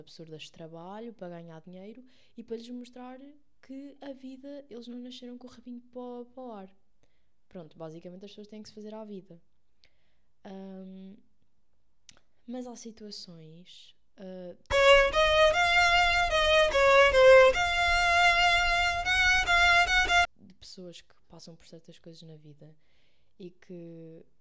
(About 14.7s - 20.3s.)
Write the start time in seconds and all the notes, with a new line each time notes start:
14.71 C#5
15.12 D#5
15.53 F5
16.30 D#5
16.72 C#5
17.12 C5
17.53 F5
19.04 F#5
19.46 F5
19.87 F#5
20.08 F5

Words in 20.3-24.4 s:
de pessoas que passam por certas coisas na vida e que,